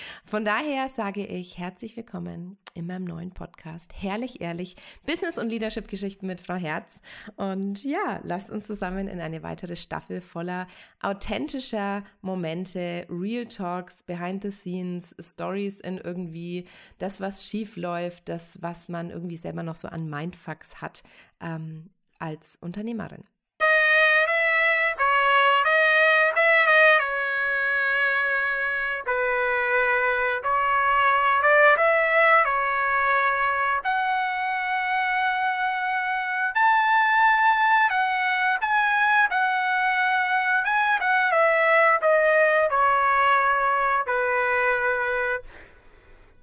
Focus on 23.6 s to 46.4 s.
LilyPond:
\new Staff \with { instrumentName = "trumpet" } { \time 4/4 \tempo 4 = 88 dis''4 e''4 cis''4 dis''4 | e''8 dis''8 cis''2. | b'2 cis''4. d''8 | e''4 cis''2 fis''4~ |
fis''2. a''4~ | a''4 fis''4 gis''4 fis''4~ | fis''4 gis''8 fis''8 e''4 dis''4 | cis''2 b'2 | }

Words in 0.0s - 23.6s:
Von daher sage ich herzlich willkommen in meinem neuen Podcast. Herrlich, ehrlich, Business- und Leadership-Geschichten mit Frau Herz. Und ja, lasst uns zusammen in eine weitere Staffel voller authentischer Momente, Real Talks, Behind the Scenes, Stories in irgendwie das, was schief läuft, das, was man irgendwie selber noch so an Mindfucks hat ähm, als Unternehmerin.